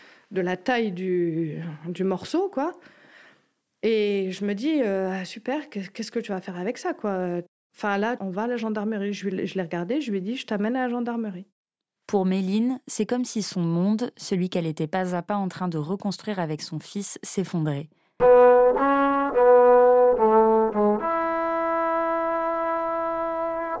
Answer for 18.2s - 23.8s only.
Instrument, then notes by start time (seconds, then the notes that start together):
trombone
18.20 B3
18.78 C#4
19.33 B3
20.16 A3
20.72 G#3
20.99 E4